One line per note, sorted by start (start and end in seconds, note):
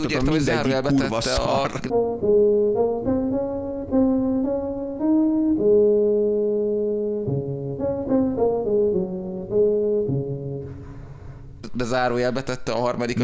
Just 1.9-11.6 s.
1.90 2.18 A#3
2.21 2.75 G#3
2.75 3.03 A#3
3.05 3.31 C4
3.31 3.87 C#4
3.91 4.43 C4
4.43 4.99 C#4
4.99 5.56 D#4
5.58 7.26 G#3
7.26 7.79 C#3
7.79 8.07 C#4
8.08 8.36 C4
8.37 8.64 A#3
8.64 8.92 G#3
8.92 9.49 F#3
9.50 10.06 G#3
10.08 10.64 C#3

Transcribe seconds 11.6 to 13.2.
de zárójelbe tette a harmadikat.